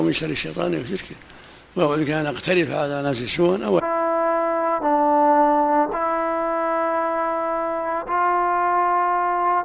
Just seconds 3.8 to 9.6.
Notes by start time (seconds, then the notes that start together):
3.80 E4
4.81 D4
5.92 E4
8.07 F4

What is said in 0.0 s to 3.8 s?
ومن شر الشيطان وشركه. وأعوذ بك أن اقترف على نفسي سوءا أو